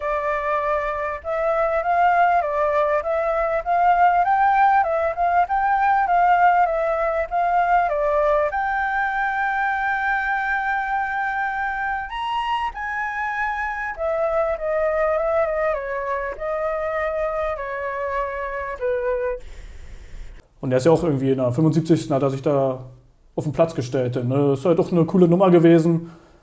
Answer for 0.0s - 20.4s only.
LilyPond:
\new Staff \with { instrumentName = "flute" } { \time 4/4 \tempo 4 = 99 d''2 e''4 f''4 | d''4 e''4 f''4 g''4 | e''8 f''8 g''4 f''4 e''4 | f''4 d''4 g''2~ |
g''1 | ais''4 gis''2 e''4 | dis''4 e''8 dis''8 cis''4 dis''4~ | dis''4 cis''2 b'4 | }